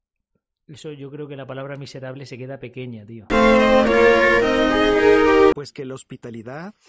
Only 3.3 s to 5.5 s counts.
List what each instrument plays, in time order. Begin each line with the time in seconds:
3.30 double bass A3, cello C4, viola C5, violin F5
3.58 violin D#5
3.84 double bass A#3, cello F4, viola A#4, violin C#5
4.40 double bass C4, cello D#4, violin D#5
4.70 viola G#4
4.95 double bass D#4, violin A#4
5.25 viola G4